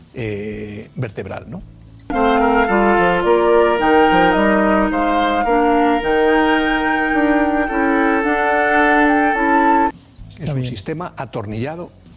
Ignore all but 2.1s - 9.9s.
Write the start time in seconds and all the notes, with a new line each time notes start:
2.10 A3 C4 C5 F5
2.40 A#4
2.66 G3 F4 A4
2.98 F3
3.22 A#3 A#4 D5
3.77 D#3 D#4 G5
4.11 F3
4.32 G3 D#5
4.90 G#3 C5 F5
5.44 A#3 D4 A#4
6.00 D#3 D#4 G5
7.13 D4
7.68 C#4 E4 A4
8.22 D4 F#5
9.07 G5
9.33 C#4 E4 A5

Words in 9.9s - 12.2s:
es un bien. sistema atornillado